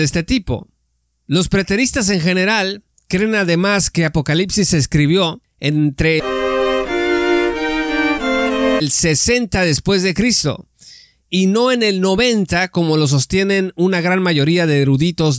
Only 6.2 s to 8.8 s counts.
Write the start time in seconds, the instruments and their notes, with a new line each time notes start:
6.20 cello C4, viola G4, violin C5 D#5
6.86 cello D4, viola F4, violin A#4 F5
7.53 cello D#4, viola D#4, violin G5
7.87 viola D4
8.16 cello A3, viola C4, violin C5 F5
8.49 violin D#5